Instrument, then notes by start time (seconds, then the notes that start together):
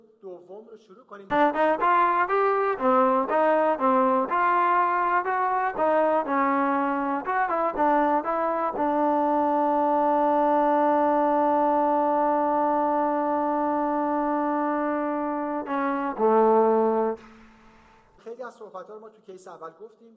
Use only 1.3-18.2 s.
trombone
1.30 D4
1.54 D#4
1.80 F4
2.28 G4
2.78 C4
3.29 D#4
3.78 C4
4.29 F4
5.24 F#4
5.77 D#4
6.25 C#4
7.25 F#4
7.49 E4
7.76 D4
8.24 E4
8.76 D4
15.66 C#4
16.18 A3